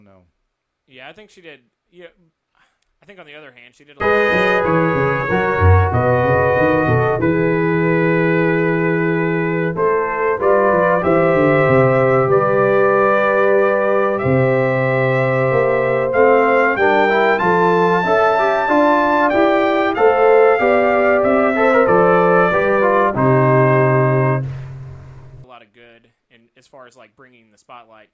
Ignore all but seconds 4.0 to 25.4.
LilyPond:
<<
  \new Staff \with { instrumentName = "trumpet" } { \time 4/4 \tempo 4 = 94 dis''4 cis''2 dis''4~ | dis''4 b'2.~ | b'4 c''4 d''4 e''4~ | e''4 d''2. |
e''2. f''4 | g''4 a''2. | g''4 f''2 e''4 | d''2 c''2 | }
  \new Staff \with { instrumentName = "horn" } { \time 4/4 b'2 ais'4 b'4~ | b'8 a'8 gis'2.~ | gis'4 a'4 b'4 c''4~ | c''4 b'2. |
c''1 | ais'4 a'4 e''4 d''4~ | d''4 c''4 d''4. c''8~ | c''4 b'4 g'2 | }
  \new Staff \with { instrumentName = "trombone" } { \time 4/4 gis'2 fis'2~ | fis'4 e'2.~ | e'2 f'4 g'4~ | g'1~ |
g'2. c'4 | d'8 e'8 f'4 a'8 g'8 f'4 | g'4 a'4 g'4. a'16 ais'16 | a'4 g'8 f'8 dis'2 | }
  \new Staff \with { instrumentName = "tuba" } { \time 4/4 gis8 fis8 e8 cis8 fis8 fis,8 b,8 cis8 | dis8 b,8 e2.~ | e4 a4 g8 f8 e8 d8 | c4 g2. |
c2 ais4 a4 | g4 f4 cis'4 d'4 | e'4 a4 b4 c'4 | f4 g4 c2 | }
>>